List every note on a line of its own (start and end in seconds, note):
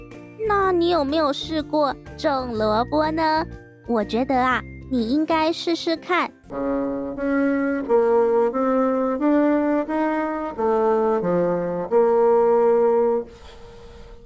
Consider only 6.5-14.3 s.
6.50 7.15 C#3
7.15 7.83 C#4
7.87 8.51 A#3
8.51 9.19 C4
9.19 9.86 D4
9.86 10.54 D#4
10.57 11.21 A3
11.21 11.88 F3
11.89 13.24 A#3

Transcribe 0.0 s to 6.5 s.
那你有没有试过种萝卜呢？我觉得啊，你应该试试看，